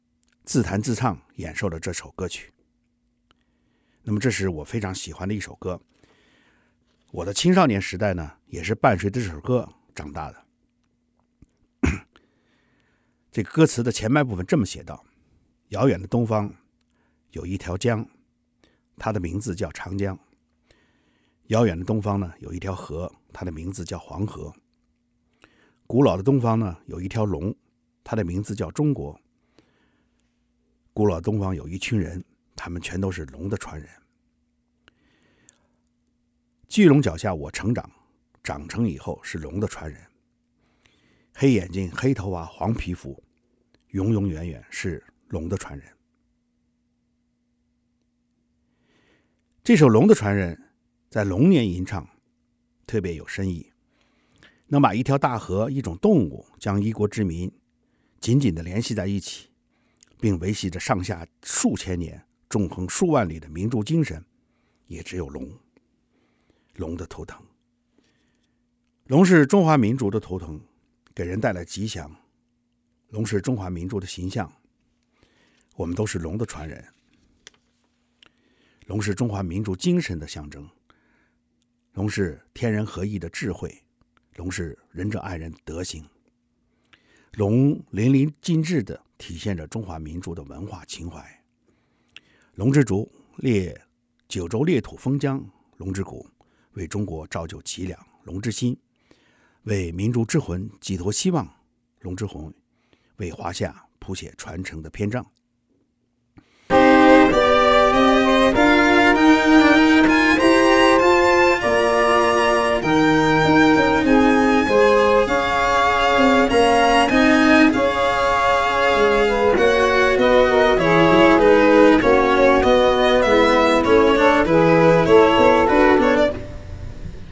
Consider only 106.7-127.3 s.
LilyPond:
<<
  \new Staff \with { instrumentName = "violin" } { \time 4/4 \tempo 4 = 98 c''4 d''4 dis''4 f''4 | g''4. gis''8 ais''4 a''4 | ais''2 g''2 | gis''2 f''2 |
ais''4 gis''4 f''2~ | f''4 fis''4 dis''4 cis''4 | b'4 cis''4 dis''4 e''4 | cis''4 b'4 cis''4 b'8 cis''16 d''16 | }
  \new Staff \with { instrumentName = "saxophone" } { \time 4/4 g'4 d''4. c''8 ais'4~ | ais'2 c''2 | d''2 ais'2 | gis'4 c''4 cis''2 |
f''4 dis''4 cis''2~ | cis''8 b'8 cis''4 b'8 ais'8 gis'4~ | gis'4 fis'2 e'4~ | e'8 a'8 gis'4 a'2 | }
  \new Staff \with { instrumentName = "cello" } { \time 4/4 dis'4 g'2 f'4 | dis'8. d'16 dis'8 f'8 g'4 f'4~ | f'2 dis'2~ | dis'4 gis'2. |
cis'4 dis'4 gis'2~ | gis'4 fis'2 e'4 | dis'4 cis'4 b2 | cis'8 d'8 e'2 fis'8 d'8 | }
  \new Staff \with { instrumentName = "tuba" } { \time 4/4 c'4 b4 c'4 d'4 | dis'2 e'4 f'4 | ais2 dis4 dis'8 cis'8 | c'4 gis4 cis'4. c'8 |
ais4 c'4 cis'2 | gis4 ais4 b4 e8 fis8 | gis4 ais4 b4 gis4 | a4 e4 a8 b8 d'8 b8 | }
>>